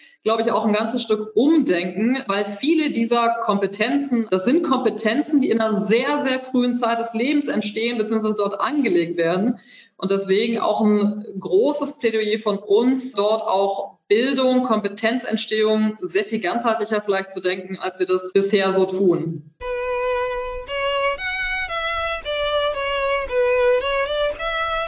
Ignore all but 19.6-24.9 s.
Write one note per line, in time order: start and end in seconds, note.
19.60 20.66 B4
20.67 21.17 C#5
21.17 21.68 F#5
21.68 22.21 E5
22.24 22.74 D5
22.74 23.26 C#5
23.28 23.81 B4
23.81 24.06 C#5
24.06 24.32 D5
24.38 24.87 E5